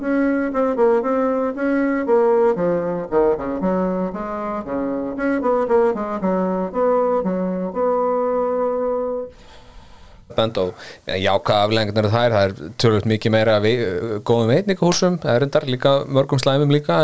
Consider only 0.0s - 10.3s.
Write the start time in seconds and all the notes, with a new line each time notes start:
0.00 C#4
0.52 C4
0.76 A#3
1.02 C4
1.55 C#4
2.06 A#3
2.55 F3
3.10 D#3
3.37 C#3
3.60 F#3
4.13 G#3
4.64 C#3
5.16 C#4
5.41 B3
5.68 A#3
5.94 G#3
6.21 F#3
6.71 B3
7.23 F#3
7.72 B3